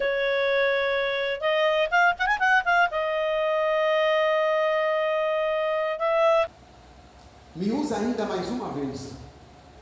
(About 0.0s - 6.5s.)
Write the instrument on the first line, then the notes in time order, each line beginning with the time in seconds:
clarinet
0.00 C#5
1.41 D#5
1.90 F5
2.18 F#5
2.26 G#5
2.39 F#5
2.64 F5
2.90 D#5
5.99 E5